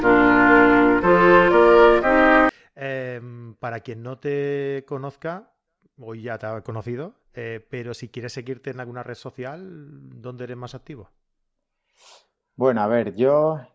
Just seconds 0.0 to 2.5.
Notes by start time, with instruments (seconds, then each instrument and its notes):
0.00 bassoon A#2, clarinet D4, oboe F4, flute A#4
1.01 bassoon F3, clarinet F4, oboe A4, flute C5
1.50 bassoon A#3, oboe A#4, flute D5
2.00 bassoon C4, clarinet D#4, oboe G4, flute D#5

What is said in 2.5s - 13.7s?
Em, para quien no te conozca, hoy ya te ha conocido, eh, pero si quieres seguirte en alguna red social, ¿dónde eres más activo? Bueno, a ver, yo